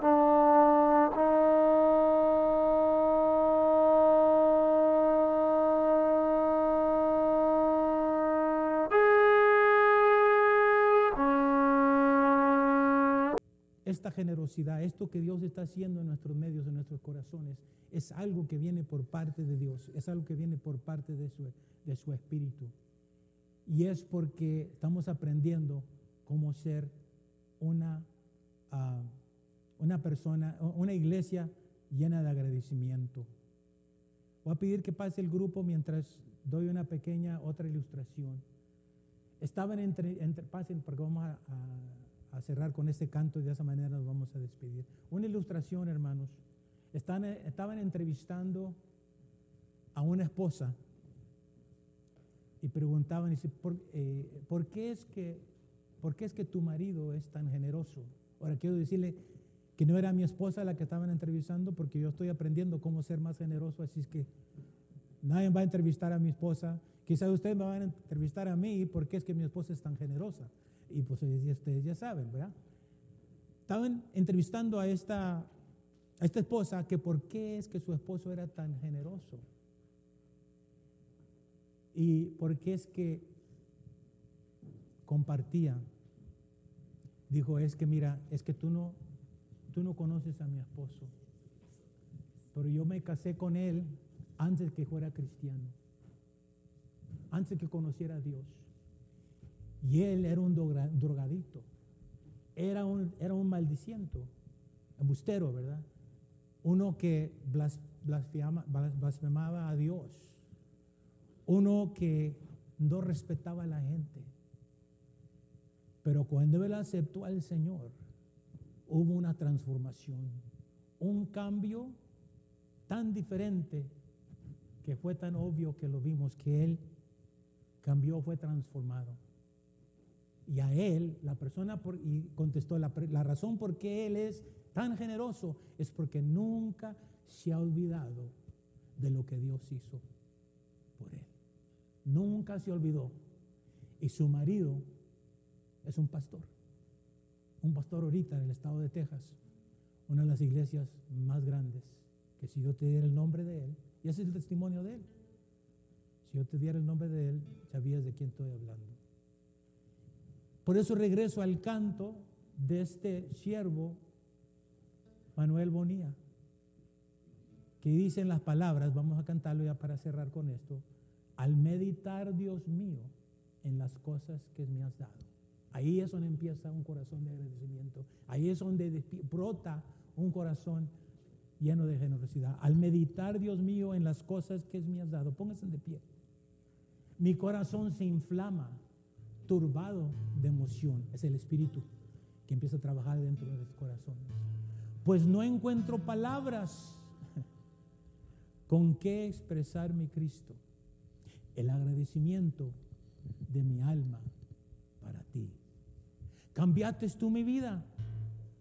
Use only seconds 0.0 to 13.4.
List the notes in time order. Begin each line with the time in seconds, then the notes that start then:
0.00 D4
1.14 D#4
8.90 G#4
11.15 C#4